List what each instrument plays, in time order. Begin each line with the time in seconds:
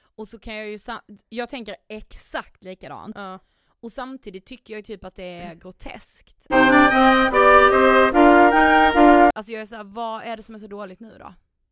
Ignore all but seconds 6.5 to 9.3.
6.50 bassoon C3, clarinet D#4, oboe C5, flute G5
6.68 clarinet D4, oboe D5
6.90 clarinet C4, bassoon C4, oboe D#5
7.30 bassoon B3, clarinet G4, flute D5, oboe D5
7.70 bassoon C4, oboe C5, flute D#5
8.12 bassoon D4, clarinet F4, oboe A#4, flute F5
8.51 clarinet D#4, bassoon D#4, flute G5
8.93 bassoon D4, clarinet F4, flute F5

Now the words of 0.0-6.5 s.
Och så kan jag ju, jag tänker exakt likadant. Ja. Och samtidigt tycker jag ju typ att det är groteskt.